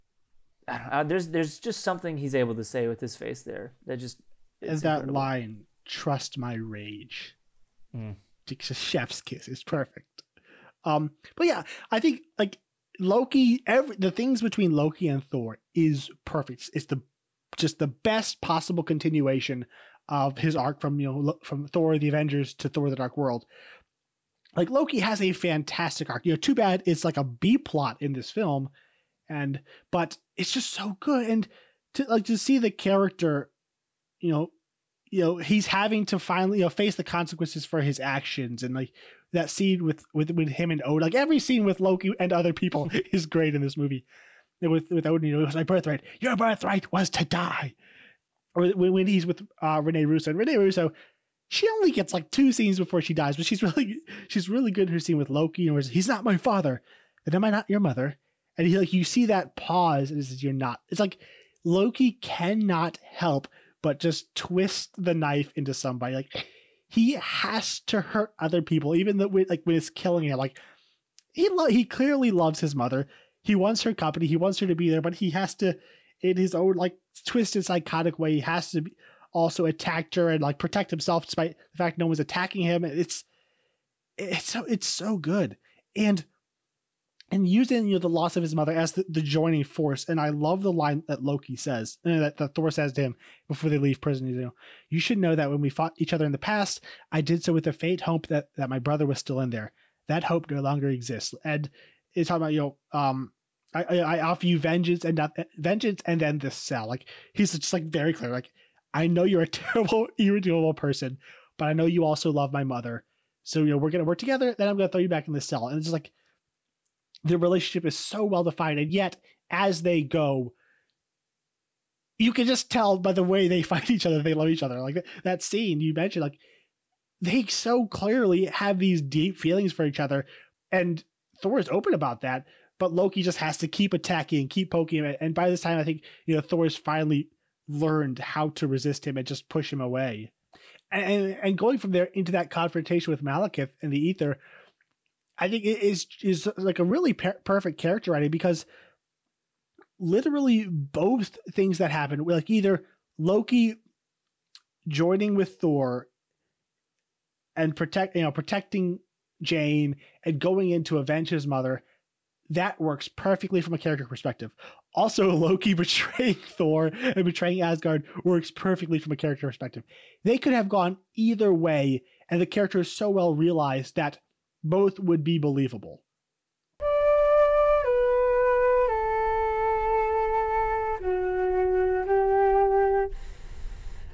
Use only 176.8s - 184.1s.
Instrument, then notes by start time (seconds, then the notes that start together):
flute
176.80 D5
177.84 B4
178.87 A4
180.99 F#4
182.06 G4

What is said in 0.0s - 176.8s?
I don't know, there's there's just something he's able to say with his face there that just is that incredible. line, "Trust my rage." Mm. It's a chef's kiss. It's perfect. Um, but yeah, I think like Loki, every the things between Loki and Thor is perfect. It's the just the best possible continuation of his arc from you know from Thor the Avengers to Thor the Dark World. Like Loki has a fantastic arc. You know, too bad it's like a B plot in this film, and but it's just so good. And to like to see the character, you know, you know he's having to finally you know face the consequences for his actions and like that scene with with with him and Odin like every scene with Loki and other people is great in this movie with with Odin you know it was my birthright your birthright was to die or when, he's with uh Rene Russo and Rene Russo she only gets like two scenes before she dies, but she's really she's really good in her scene with Loki and where he's not my father, and am I not your mother? And he like you see that pause and it says you're not. It's like Loki cannot help but just twist the knife into somebody. Like he has to hurt other people, even though like when it's killing him. Like he lo- he clearly loves his mother. He wants her company. He wants her to be there, but he has to, in his own like twisted, psychotic way, he has to be, also attack her and like protect himself despite the fact no one's attacking him. It's it's so it's so good and and using you know the loss of his mother as the, the joining force. And I love the line that Loki says, and that, that Thor says to him before they leave prison. You know, you should know that when we fought each other in the past, I did so with the faint hope that that my brother was still in there. That hope no longer exists. And it's talking about you know, um, I, I, I offer you vengeance and not, vengeance, and then this cell. Like he's just like very clear. Like I know you're a terrible, irredeemable person, but I know you also love my mother. So you know we're gonna work together. Then I'm gonna throw you back in the cell. And it's just like the relationship is so well defined, and yet as they go, you can just tell by the way they fight each other they love each other. Like that scene you mentioned, like they so clearly have these deep feelings for each other, and Thor is open about that. But Loki just has to keep attacking and keep poking him. And by this time, I think you know Thor's finally learned how to resist him and just push him away. And and going from there into that confrontation with Malekith and the Aether, I think it is is like a really per- perfect character writing because literally both things that happen, like either Loki joining with Thor and protect you know protecting Jane and going in to avenge his mother, that works perfectly from a character perspective. Also, Loki betraying Thor and betraying Asgard works perfectly from a character perspective. They could have gone either way, and the character is so well realized that both would be believable.